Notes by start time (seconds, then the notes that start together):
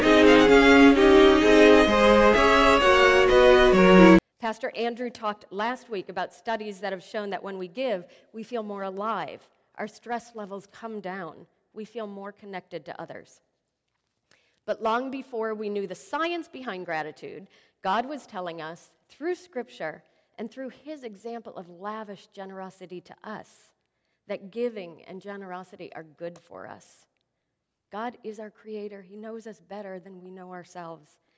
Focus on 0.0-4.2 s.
0.00 C4 D#4 G#4 D#5
0.26 F5
0.38 F#5
0.46 C#4 F5
0.95 D#4 G4 D#5
1.41 C4 G#4
1.86 G#3 G#4 C5
2.33 C#4 C#5 E5
2.80 A#3 F#4 F#5
3.28 B3 B4 D#5
3.71 F#3 A#4 C#5
3.98 E4